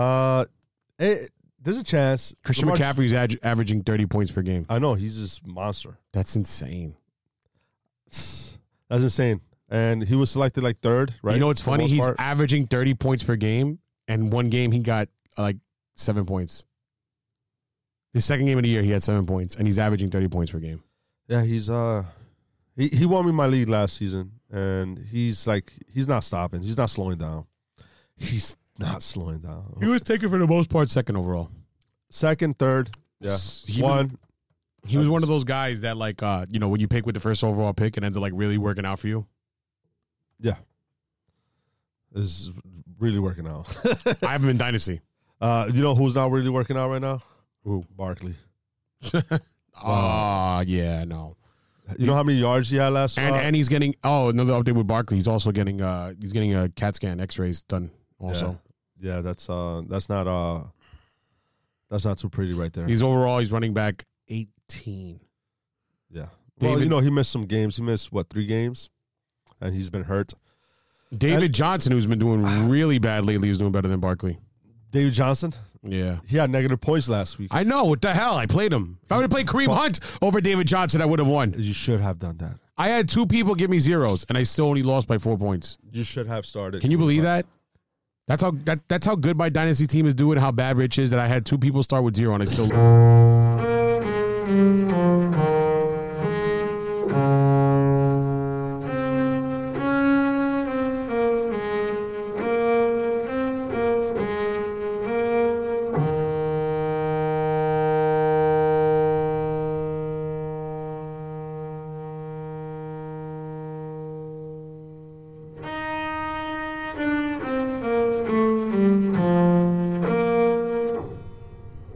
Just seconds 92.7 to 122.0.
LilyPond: \new Staff \with { instrumentName = "double bass" } { \time 4/4 \tempo 4 = 68 ais,4 ais8 gis8 g8 f8 dis4 | gis4 cis2 c'4 | cis'4 c'8 ais8 gis4 ais4 | c'8 ais8 gis4 ais4 dis4~ |
dis1~ | dis1~ | dis2 dis'4. d'8 | c'8 ais8 a8 g8 f4 ais4 | }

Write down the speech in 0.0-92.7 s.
Uh, it, there's a chance. Christian Lamar- McCaffrey's ad- averaging 30 points per game. I know he's this monster. That's insane. That's insane. And he was selected like third, right? You know what's For the funny? most He's part. averaging 30 points per game, and one game he got uh, like seven points. His second game of the year, he had seven points, and he's averaging thirty points per game. Yeah, he's uh he, he won me my league last season and he's like he's not stopping. He's not slowing down. He's not slowing down. He was taken for the most part second overall. Second, third, yeah. He was- one. He was one of those guys that like uh you know when you pick with the first overall pick and ends up like really working out for you. Yeah. This is really working out. I haven't been dynasty. uh you know who's not really working out right now? Who? Barkley. Ah, yeah, no. You know how many yards he had last And and he's getting oh another update with Barkley. He's also getting uh he's getting a CAT scan X rays done also. Yeah, that's uh that's not uh that's not too pretty right there. He's overall he's running back eighteen. yeah. Well, David- you know, he missed some games. He missed what, three games? And he's been hurt. David Johnson, who's been doing really bad lately, is doing better than Barkley. David Johnson, Yeah. he had negative points last week. I know. What the hell? I played him. If I would have played Kareem Hunt over David Johnson, I would have won. you should have done that. I had two people give me zeros, and I still only lost by four points. You should have started. Can you believe that? That's how that, that's how good my dynasty team is doing. How bad Rich is that I had two people start with zero, and I still